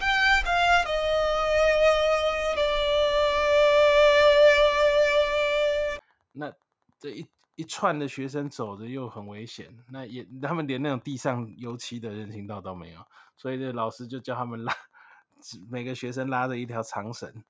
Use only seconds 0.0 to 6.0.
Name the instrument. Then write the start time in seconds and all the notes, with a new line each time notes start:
violin
0.00 G5
0.45 F5
0.85 D#5
2.56 D5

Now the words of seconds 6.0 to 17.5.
那这一一串的学生走着又很危险，那也他们连那种地上油漆的人行道都没有，所以这老师就叫他们拉，每个学生拉着一条长绳，